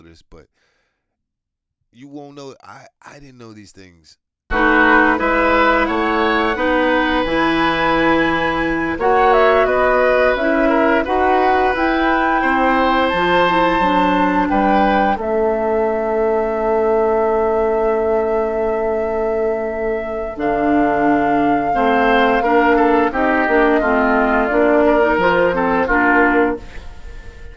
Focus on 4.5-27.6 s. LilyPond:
<<
  \new Staff \with { instrumentName = "flute" } { \time 4/4 \tempo 4 = 87 b'4 e''4 fis''2 | gis''2~ gis''8 fis''8 e''8 dis''8~ | dis''8 e''4 fis''4 g''4.~ | g''8 a''2 g''4 e''8~ |
e''1~ | e''2. f''4~ | f''2. dis''4~ | dis''4 d''4 c''4 ais'4 | }
  \new Staff \with { instrumentName = "oboe" } { \time 4/4 fis'4 b'4 cis''4 b'4~ | b'2~ b'8 cis''4 b'8~ | b'4 ais'8 b'2 c''8~ | c''2~ c''8 b'4 a'8~ |
a'1~ | a'1~ | a'4 c''4 ais'8 a'8 g'4 | f'4. ais'4 a'8 f'4 | }
  \new Staff \with { instrumentName = "clarinet" } { \time 4/4 dis'4 e'2 dis'4 | e'2~ e'8 fis'4.~ | fis'8 e'4 fis'4 e'4.~ | e'8 f'8 e'8 d'2 cis'8~ |
cis'1~ | cis'2. d'4~ | d'4 c'4 d'4 dis'8 d'8 | c'4 d'8. dis'16 f'8 c'8 d'4 | }
  \new Staff \with { instrumentName = "bassoon" } { \time 4/4 a4 gis4 a4 b4 | e2~ e8 ais4 b8~ | b8 cis'4 dis'4 e'4 c'8~ | c'8 f4 fis4 g4 a8~ |
a1~ | a2. d4~ | d4 a4 ais4 c'8 ais8 | a4 ais4 f4 ais4 | }
>>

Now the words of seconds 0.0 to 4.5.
of this, but you won't know. I I didn't know these things.